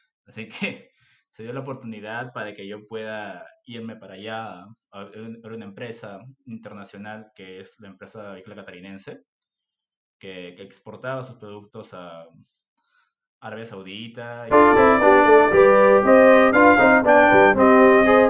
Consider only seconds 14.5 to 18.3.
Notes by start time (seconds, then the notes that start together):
14.50 D4 F4 A4 D5
14.76 C4 E4
15.00 B3 D4 G4
15.24 A3 A4
15.51 G3 G4 B4
16.03 C4 C5 D#5
16.52 D4 F4 B4 F5
16.77 C4 D#4 C5
17.03 B3 D4 D5 G5
17.28 G3 B4
17.54 C4 G4 D#5
18.05 G#4 C5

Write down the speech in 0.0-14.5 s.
Así que se dio la oportunidad para que yo pueda irme para allá a ver una empresa internacional que es la empresa avícola catarinense, que, exportaba sus productos a Arabia Saudita